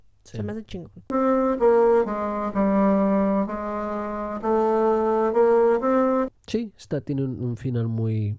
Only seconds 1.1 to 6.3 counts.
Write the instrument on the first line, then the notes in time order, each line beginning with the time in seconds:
bassoon
1.10 C4
1.59 A#3
2.05 G#3
2.54 G3
3.46 G#3
4.41 A3
5.33 A#3
5.80 C4